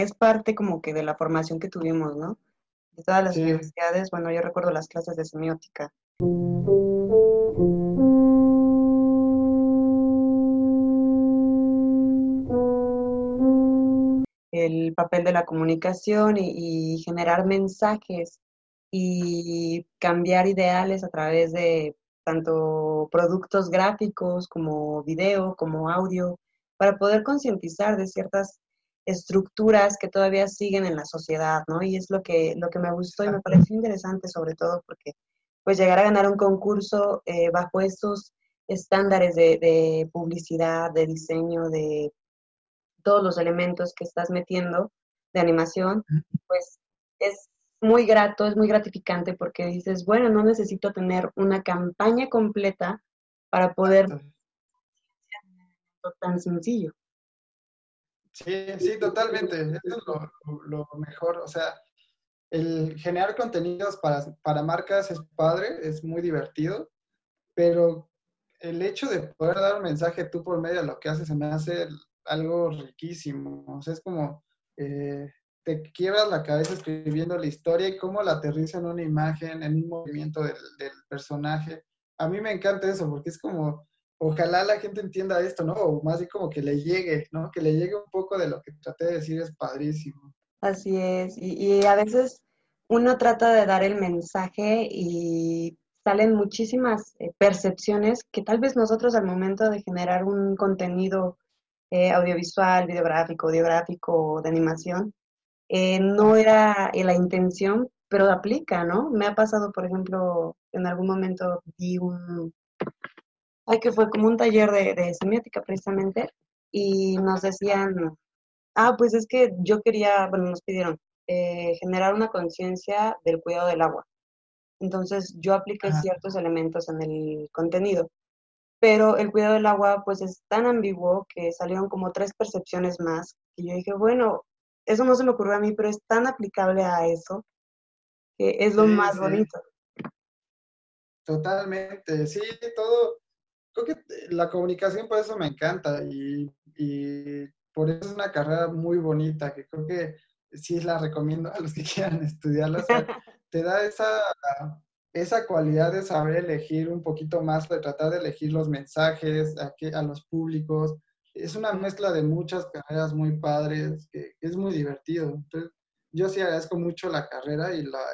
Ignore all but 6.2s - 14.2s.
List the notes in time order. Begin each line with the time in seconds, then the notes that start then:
6.20 F3
6.66 G3
7.09 A3
7.57 F3
7.95 C4
12.49 B3
13.38 C4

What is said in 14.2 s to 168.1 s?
el papel de la comunicación y, y generar mensajes y cambiar ideales a través de tanto productos gráficos como video, como audio, para poder concientizar de ciertas estructuras que todavía siguen en la sociedad, ¿no? Y es lo que, lo que me gustó y me pareció interesante sobre todo porque pues llegar a ganar un concurso eh, bajo esos estándares de, de, publicidad, de diseño, de todos los elementos que estás metiendo de animación, pues es muy grato, es muy gratificante porque dices, bueno, no necesito tener una campaña completa para poder tan sencillo. Sí, sí, totalmente. Eso es lo, mejor. O sea, el generar contenidos para, para marcas es padre, es muy divertido, pero el hecho de poder dar un mensaje tú por medio de lo que haces se me hace algo riquísimo. O sea, es como eh, te quiebras la cabeza escribiendo la historia y cómo la aterriza en una imagen, en un movimiento del, personaje. A mí me encanta eso porque es como, ojalá la gente entienda esto, ¿no? O más bien como que le llegue, ¿no? Que le llegue un poco de lo que traté de decir, es padrísimo. Así es, y, a veces uno trata de dar el mensaje y salen muchísimas eh, percepciones que tal vez nosotros al momento de generar un contenido eh, audiovisual, videográfico, audiográfico, de animación, eh, no era eh, la intención, pero aplica, ¿no? Me ha pasado, por ejemplo, en algún momento di un, ay, que fue como un taller de, semiótica precisamente, y nos decían, ah, pues es que yo quería, bueno, nos pidieron eh, generar una conciencia del cuidado del agua. Entonces yo apliqué ciertos elementos en el contenido, pero el cuidado del agua pues es tan ambiguo que salieron como tres percepciones más, y yo dije, bueno, eso no se me ocurrió a mí, pero es tan aplicable a eso que es lo más bonito. Totalmente, sí, todo. Creo que la comunicación por eso me encanta y, por eso es una carrera muy bonita que creo que sí la recomiendo a los que quieran estudiarla. te da esa esa cualidad de saber elegir un poquito más, de tratar de elegir los mensajes a, que, a los públicos, es una mezcla de muchas carreras muy padres, que es muy divertido. Entonces, yo sí agradezco mucho la carrera y la